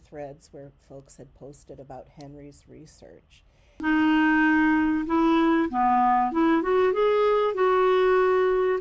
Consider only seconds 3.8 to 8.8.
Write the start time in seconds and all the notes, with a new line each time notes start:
3.80 D#4
5.06 E4
5.69 B3
6.31 E4
6.62 F#4
6.92 G#4
7.54 F#4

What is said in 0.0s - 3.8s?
threads where folks had posted about Henry's research.